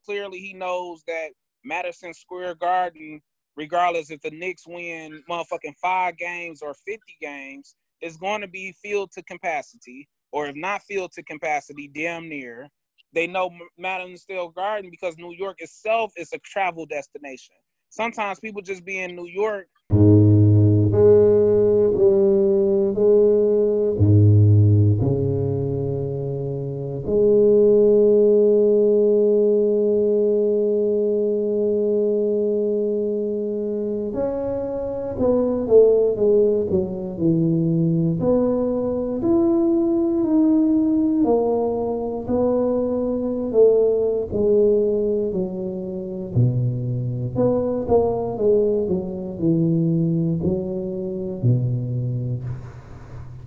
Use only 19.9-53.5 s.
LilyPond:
\new Staff \with { instrumentName = "tuba" } { \time 4/4 \tempo 4 = 59 gis,4 gis4 g4 gis4 | gis,4 cis2 gis4~ | gis1~ | gis2 cis'4 b8 a8 |
gis8 fis8 e4 b4 e'4 | dis'4 ais4 b4~ b16 a8. | gis4 fis4 b,4 b8 ais8 | gis8 fis8 e4 fis4 b,4 | }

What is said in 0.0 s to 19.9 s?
Clearly, he knows that Madison Square Garden regardless if the Knicks win motherfucking five games or 50 games, is going to be filled to capacity, or if not filled to capacity, damn near. They know Madison Square Garden because New York itself is a travel destination. Sometimes people just be in New York